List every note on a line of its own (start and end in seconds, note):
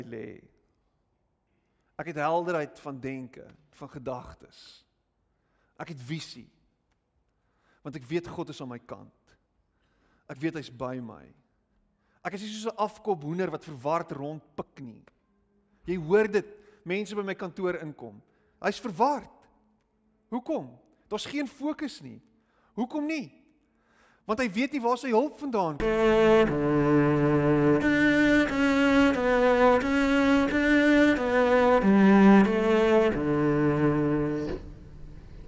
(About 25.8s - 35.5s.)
25.80 26.47 A3
26.48 27.81 D3
27.81 28.48 D4
28.49 29.14 C#4
29.14 29.81 B3
29.81 30.48 C#4
30.51 31.16 D4
31.16 31.82 B3
31.82 32.45 G3
32.45 33.12 A3
33.14 34.47 D3